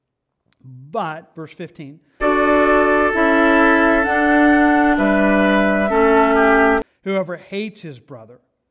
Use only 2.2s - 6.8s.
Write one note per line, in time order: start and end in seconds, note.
2.20 3.13 D4
2.20 3.13 F#4
2.20 4.96 A4
2.20 3.12 D5
3.13 4.05 C#4
3.13 4.03 E4
3.13 4.03 E5
4.03 5.87 D4
4.03 4.97 D4
4.03 4.96 F#5
4.97 5.90 G3
4.97 5.89 B4
4.97 6.82 E5
5.89 6.82 A3
5.89 6.81 C#4
5.89 6.34 A4
6.34 6.81 G4